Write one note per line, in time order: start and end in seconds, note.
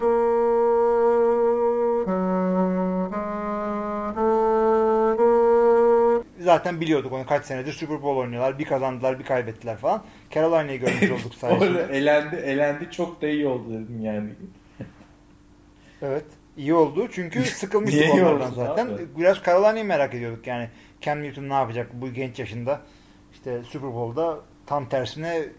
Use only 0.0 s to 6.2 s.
0.00 2.05 A#3
2.05 3.08 F#3
3.10 4.13 G#3
4.14 5.16 A3
5.16 6.20 A#3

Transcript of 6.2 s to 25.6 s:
zaten biliyorduk onu kaç senedir Super Bowl oynuyorlar. Bir kazandılar bir kaybettiler falan. Carolina'yı görmüş olduk sayesinde. elendi, elendi çok da iyi oldu dedim yani. Evet. iyi oldu çünkü sıkılmıştık onlardan zaten. abi? Biraz Carolina'yı merak ediyorduk yani. Cam Newton ne yapacak bu genç yaşında? İşte Super Bowl'da tam tersine